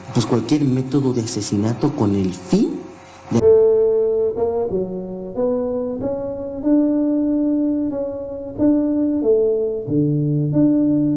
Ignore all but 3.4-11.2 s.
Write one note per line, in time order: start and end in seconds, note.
3.40 4.34 A3
4.36 4.68 A#3
4.70 5.35 F#3
5.35 5.99 B3
6.00 6.63 C#4
6.63 7.90 D4
7.90 8.55 C#4
8.58 9.22 D4
9.22 9.86 A3
9.87 10.52 D3
10.52 11.16 D4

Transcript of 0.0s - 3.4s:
pues cualquier método de asesinato con el fin de